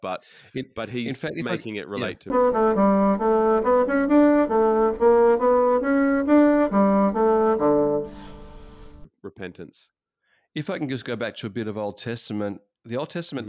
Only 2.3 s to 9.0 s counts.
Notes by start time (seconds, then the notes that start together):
2.30 B3
2.52 A3
2.75 G3
3.18 A3
3.63 B3
3.87 C#4
4.07 D4
4.48 A3
4.99 A#3
5.38 B3
5.80 C#4
6.26 D4
6.70 G3
7.13 A3
7.58 D3